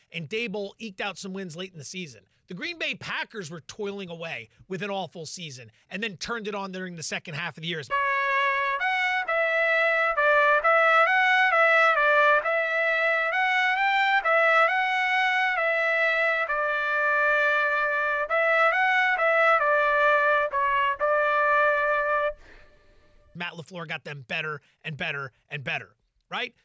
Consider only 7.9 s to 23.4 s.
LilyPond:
\new Staff \with { instrumentName = "trumpet" } { \time 4/4 \tempo 4 = 133 cis''2 fis''4 e''4~ | e''4 d''4 e''4 fis''4 | e''4 d''4 e''2 | fis''4 g''4 e''4 fis''4~ |
fis''4 e''2 d''4~ | d''2. e''4 | fis''4 e''4 d''2 | cis''4 d''2. | }